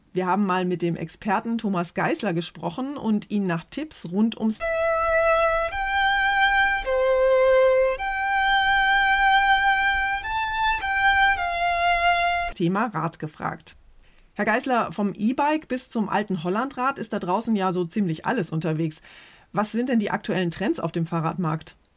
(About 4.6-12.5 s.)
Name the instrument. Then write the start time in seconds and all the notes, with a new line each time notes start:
violin
4.60 E5
5.71 G5
6.84 C5
7.98 G5
10.23 A5
10.81 G5
11.37 F5